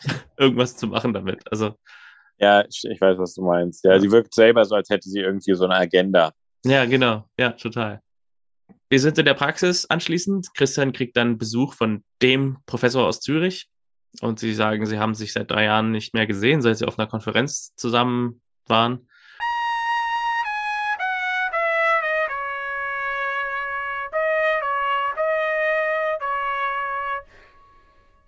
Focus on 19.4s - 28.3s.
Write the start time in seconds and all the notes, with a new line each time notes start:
19.40 A#5
20.44 G#5
20.98 F#5
21.52 E5
22.01 D#5
22.28 C#5
24.12 D#5
24.61 C#5
25.16 D#5
26.20 C#5